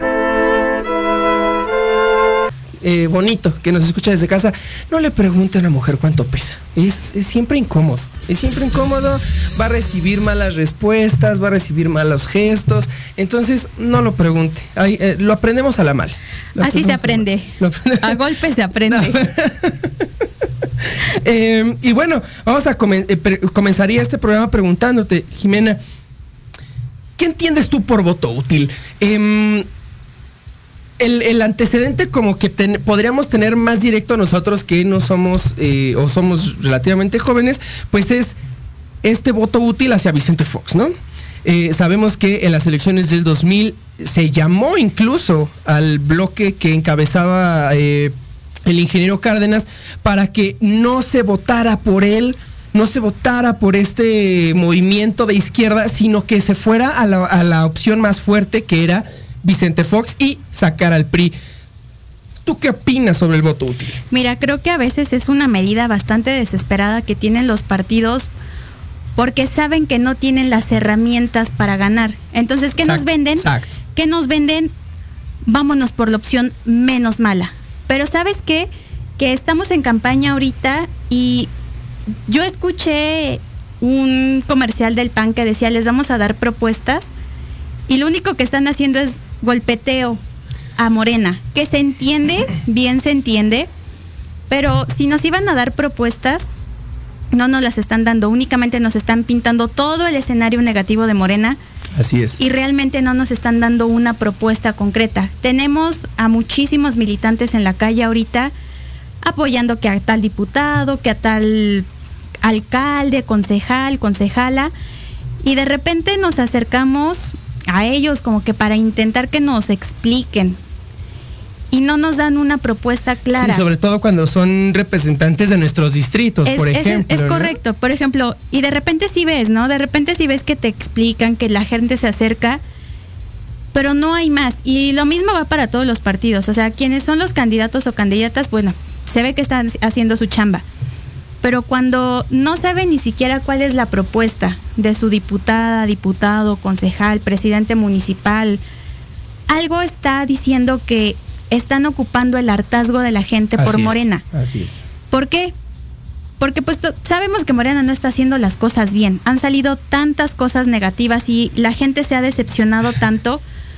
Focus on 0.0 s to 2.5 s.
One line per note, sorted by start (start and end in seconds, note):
0.00 0.84 A3
0.00 0.83 C4
0.00 0.83 E4
0.00 0.83 A4
0.83 1.66 G#3
0.83 1.65 E4
0.83 1.68 B4
0.83 1.66 E5
1.65 2.49 A3
1.65 2.48 A4
1.65 2.49 C5
1.65 2.49 F5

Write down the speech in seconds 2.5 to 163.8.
eh, bonito, que nos escucha desde casa, no le pregunte a una mujer cuánto pesa. Es, es siempre incómodo. Es siempre incómodo. Va a recibir malas respuestas, va a recibir malos gestos. Entonces, no lo pregunte. Ay, eh, lo aprendemos a la mala. Lo Así se a aprende. A golpe se aprende. Eh, y bueno, vamos a comen- eh, comenzaría este programa preguntándote, Jimena, ¿qué entiendes tú por voto útil? El, el antecedente como que podríamos tener más directo nosotros que no somos eh, o somos relativamente jóvenes, pues es este voto útil hacia Vicente Fox, ¿no? Eh, sabemos que en las elecciones del 2000 se llamó incluso al bloque que encabezaba eh, el ingeniero Cárdenas para que no se votara por él, no se votara por este movimiento de izquierda, sino que se fuera a la, a la opción más fuerte que era Vicente Fox y sacar al PRI. ¿Tú qué opinas sobre el voto útil? Mira, creo que a veces es una medida bastante desesperada que tienen los partidos porque saben que no tienen las herramientas para ganar. Entonces, ¿qué nos venden? exacto. ¿Qué nos venden? Vámonos por la opción menos mala. Pero ¿sabes qué? Que estamos en campaña ahorita y yo escuché un comercial del PAN que decía, les vamos a dar propuestas y lo único que están haciendo es golpeteo a Morena, que se entiende, bien se entiende, pero si nos iban a dar propuestas, no nos las están dando, únicamente nos están pintando todo el escenario negativo de Morena Así es. y realmente no nos están dando una propuesta concreta. Tenemos a muchísimos militantes en la calle ahorita apoyando que a tal diputado, que a tal alcalde, concejal, concejala, y de repente nos acercamos a ellos como que para intentar que nos expliquen y no nos dan una propuesta clara. Sí, sobre todo cuando son representantes de nuestros distritos, Es, por ejemplo. es correcto. Por ejemplo, y de repente sí ves, ¿no? De repente sí ves que te explican, que la gente se acerca, pero no hay más. Y lo mismo va para todos los partidos. O sea, quienes son los candidatos o candidatas, bueno, se ve que están haciendo su chamba. Pero cuando no saben ni siquiera cuál es la propuesta de su diputada, diputado, concejal, presidente municipal, algo está diciendo que están ocupando el hartazgo de la gente por es, Morena. Así es. ¿Por qué? Porque pues sabemos que Morena no está haciendo las cosas bien. Han salido tantas cosas negativas y la gente se ha decepcionado tanto